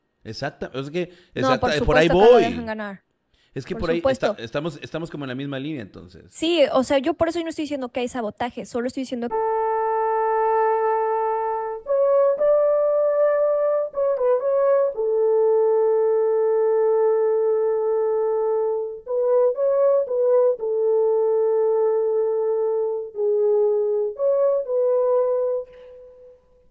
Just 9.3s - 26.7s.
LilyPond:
\new Staff \with { instrumentName = "horn" } { \time 4/4 \tempo 4 = 117 a'1~ | a'4 cis''4 d''2~ | d''4 cis''8 b'8 cis''4 a'4~ | a'1~ |
a'2. b'4 | cis''4 b'4 a'2~ | a'2. gis'4~ | gis'4 cis''4 b'2 | }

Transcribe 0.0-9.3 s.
Exacto, es que por, ahí voy. Es que por, ahí estamos, estamos como en la misma línea entonces. Sí, o sea, yo por eso no estoy diciendo que hay sabotaje, solo estoy diciendo